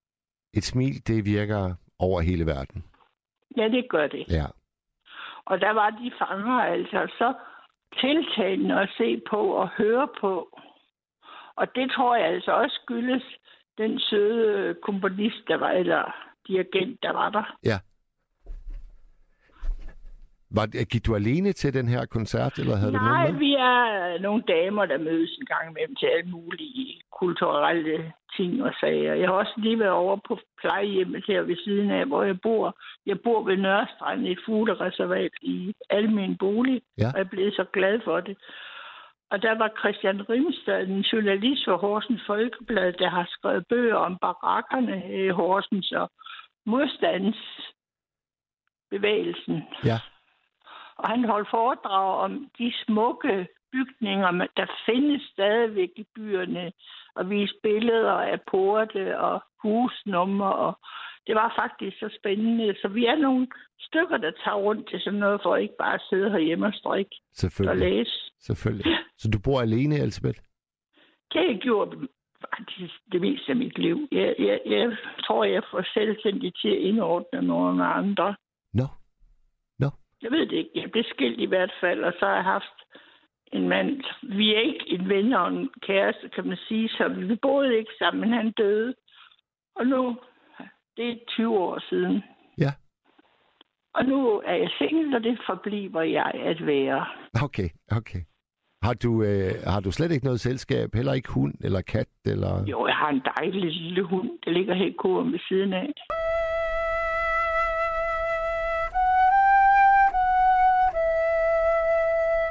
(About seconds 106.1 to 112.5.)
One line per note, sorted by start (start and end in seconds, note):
106.10 108.90 E5
108.92 109.30 F#5
109.30 110.10 G5
110.11 110.91 F#5
110.93 112.51 E5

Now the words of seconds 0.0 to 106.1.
et smil, det virker over hele verden. Ja, det gør det. Ja. Og der var de fanger altså så tiltalende at se på og høre på. Og det tror jeg altså også skyldes den søde komponist, der var, eller dirigent, der var der. Ja. Var, gik du alene til den her koncert, eller havde du Nej, nogen med? vi er nogle damer, der mødes en gang imellem til alle mulige kulturelle ting og sager. Jeg har også lige været over på plejehjemmet her ved siden af, hvor jeg bor. Jeg bor ved Nørrestrand, et fuglereservat i almen bolig, Ja. og jeg blev så glad for det. Og der var Christian Rimstad, en journalist for Horsens Folkeblad, der har skrevet bøger om barakkerne i Horsens og modstandsbevægelsen. Ja. Og han holdt foredrag om de smukke bygninger, der findes stadigvæk i byerne, og viste billeder af porte og husnumre, og det var faktisk så spændende. Så vi er nogle stykker, der tager rundt til sådan noget, for ikke bare at sidde herhjemme og strikke og Selvfølgelig. læse. Selvfølgelig. Så du bor alene, Elisabeth? Det har jeg gjort faktisk det meste af mit liv. Jeg, jeg, jeg tror, jeg får selvstændig til at indordne nogle andre. Nå. Nå. Jeg ved det ikke. Jeg blev skilt i hvert fald, og så har jeg haft en mand. Vi er ikke en ven og en kæreste, kan man sige, så vi boede ikke sammen, men han døde. Og nu, det er 20 år siden. Ja. Og nu er jeg single, og det forbliver jeg at være. Okay, okay. Har du, øh, har du slet ikke noget selskab? Heller ikke hund eller kat? Eller... Jo, jeg har en dejlig lille hund, der ligger helt kurven ved siden af.